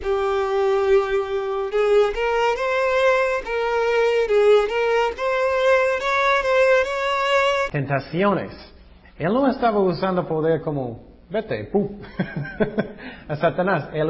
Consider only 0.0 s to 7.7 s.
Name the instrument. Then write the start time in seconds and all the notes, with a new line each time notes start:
violin
0.02 G4
1.71 G#4
2.14 A#4
2.56 C5
3.45 A#4
4.27 G#4
4.69 A#4
5.17 C5
6.00 C#5
6.42 C5
6.84 C#5